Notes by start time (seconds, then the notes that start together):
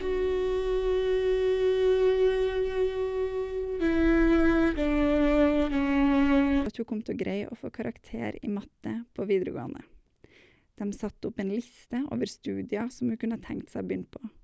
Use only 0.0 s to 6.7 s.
0.00 F#4
3.80 E4
4.75 D4
5.70 C#4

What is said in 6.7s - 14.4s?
at hun kom til å greie å få karakter i matte på videregående. De satte opp en liste over studier som hun kunne tenkt seg å begynne på,